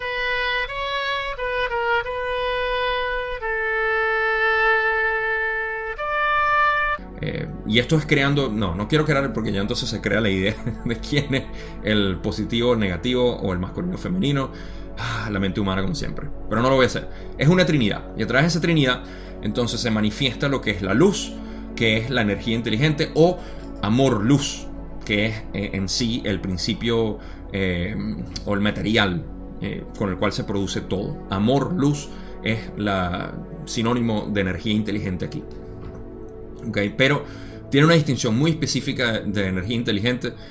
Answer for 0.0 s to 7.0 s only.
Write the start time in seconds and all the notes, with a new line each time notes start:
0.00 B4
0.68 C#5
1.37 B4
1.69 A#4
2.04 B4
3.40 A4
5.97 D5